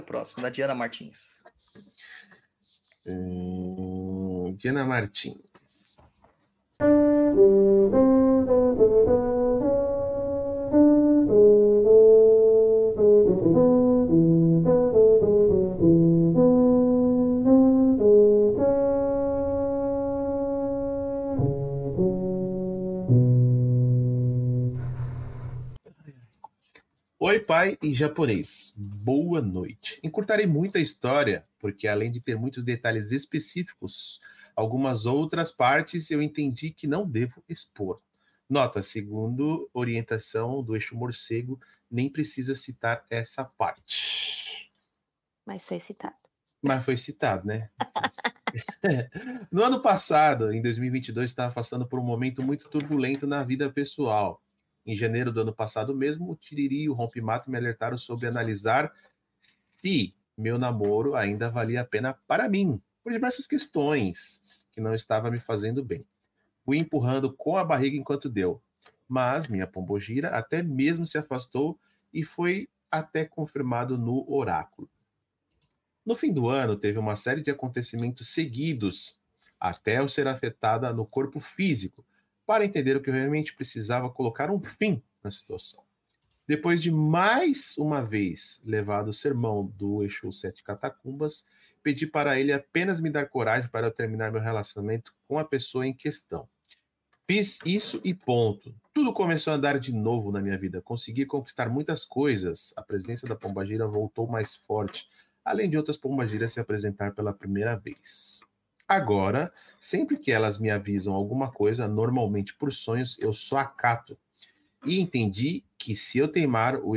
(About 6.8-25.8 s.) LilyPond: \new Staff \with { instrumentName = "tuba" } { \time 4/4 \tempo 4 = 107 d'4 g4 c'4 b8 a8 | b4 cis'2 d'4 | gis4 a2 gis8 fis16 e16 | b4 e4 b8 a8 gis8 fis8 |
e4 b2 c'4 | gis4 cis'2.~ | cis'2 cis4 fis4~ | fis4 b,2. | }